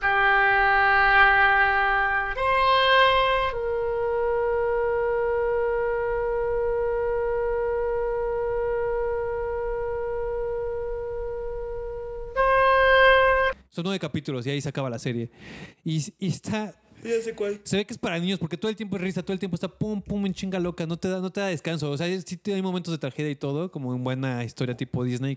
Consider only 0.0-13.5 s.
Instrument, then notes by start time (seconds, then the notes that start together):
oboe
0.02 G4
2.36 C5
3.52 A#4
12.35 C5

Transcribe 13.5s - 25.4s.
Son nueve capítulos y ahí se acaba la serie. Y, y está. Se ve que es para niños porque todo el tiempo es risa, todo el tiempo está pum, pum, en chinga loca, no te da, no te da descanso. O sea, sí hay momentos de tragedia y todo, como en buena historia tipo Disney,